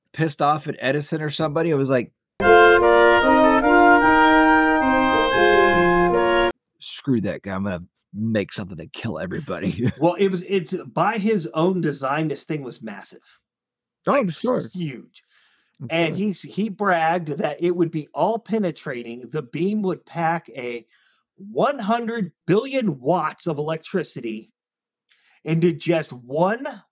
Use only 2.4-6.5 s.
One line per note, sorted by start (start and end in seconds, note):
2.40 2.78 A3
2.40 3.22 F4
2.40 2.80 C5
2.40 2.81 F5
2.78 3.18 A#3
2.78 3.41 A#4
2.78 3.20 D5
3.20 3.61 C4
3.20 3.62 D#4
3.20 3.60 D#5
3.42 3.62 A4
3.60 4.01 D4
3.60 4.00 F4
3.60 4.80 A#4
3.60 4.00 F5
4.00 5.30 D#4
4.00 4.81 D#4
4.00 5.30 G5
4.80 5.11 C4
4.80 6.10 C5
5.13 5.33 A#3
5.30 5.52 G#3
5.30 6.51 F4
5.30 6.10 G#5
5.52 5.72 G3
5.72 6.10 F3
6.10 6.50 A#3
6.10 6.51 A#4
6.10 6.51 C#5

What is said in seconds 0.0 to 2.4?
pissed off at Edison or somebody. It was like,